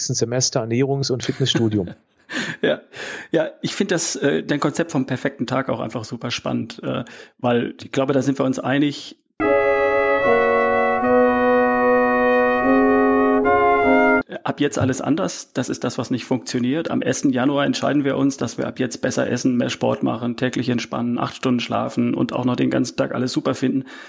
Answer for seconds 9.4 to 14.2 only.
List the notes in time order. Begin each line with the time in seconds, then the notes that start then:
9.40 C#4 G#4 C#5 E5
10.22 A#3 F#4
11.01 B3 B4 D#5
12.62 C4 G#4
13.43 C#4 F4 F5
13.83 C4 D#4